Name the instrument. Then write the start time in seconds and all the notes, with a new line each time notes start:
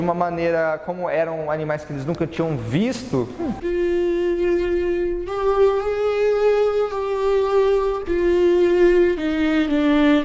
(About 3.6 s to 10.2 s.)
viola
3.62 F4
5.27 G4
5.80 G#4
6.91 G4
8.07 F4
9.17 D#4
9.68 D4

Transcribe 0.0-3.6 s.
uma maneira, como eram animais que eles nunca tinham visto,